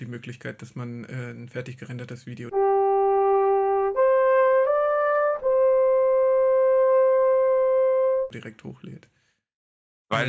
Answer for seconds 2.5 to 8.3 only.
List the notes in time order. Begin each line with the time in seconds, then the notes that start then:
2.51 G4
3.95 C5
4.66 D5
5.42 C5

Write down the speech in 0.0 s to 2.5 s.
die Möglichkeit, dass man äh, ein fertig gerendertes Video